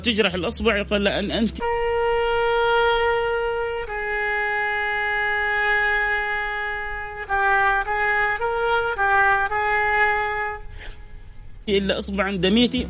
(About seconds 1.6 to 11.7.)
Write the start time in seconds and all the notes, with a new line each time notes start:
1.60 A#4
3.87 G#4
7.28 G4
7.85 G#4
8.39 A#4
8.96 G4
9.49 G#4